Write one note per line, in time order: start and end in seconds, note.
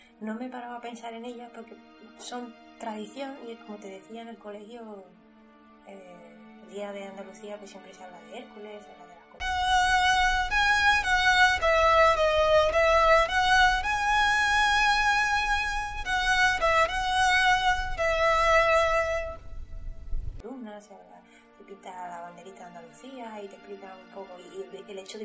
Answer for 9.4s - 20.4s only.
9.40 10.50 F#5
10.50 11.03 G#5
11.03 11.59 F#5
11.61 12.16 E5
12.16 12.71 D#5
12.72 13.28 E5
13.28 13.83 F#5
13.83 16.04 G#5
16.04 16.60 F#5
16.60 16.88 E5
16.88 17.97 F#5
17.97 19.36 E5